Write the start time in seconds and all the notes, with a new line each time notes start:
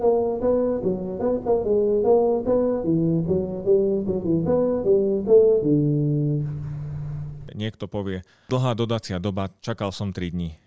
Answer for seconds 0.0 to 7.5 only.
0.00 A#3
0.40 B3
0.83 F#3
1.19 B3
1.45 A#3
1.64 G#3
2.03 A#3
2.45 B3
2.84 E3
3.27 F#3
3.65 G3
4.07 F#3
4.24 E3
4.45 B3
4.84 G3
5.26 A3
5.62 D3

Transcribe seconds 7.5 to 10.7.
niekto povie, dlhá dodacia doba, čakal som 3 dní.